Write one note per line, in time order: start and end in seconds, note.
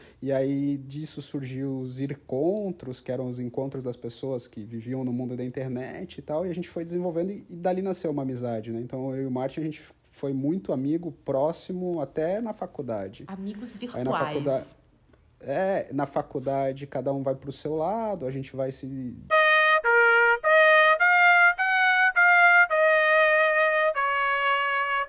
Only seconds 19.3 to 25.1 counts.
19.30 19.83 D#5
19.84 20.40 A#4
20.43 20.99 D#5
20.99 21.55 F5
21.57 22.14 F#5
22.15 22.69 F5
22.69 23.94 D#5
23.94 25.08 C#5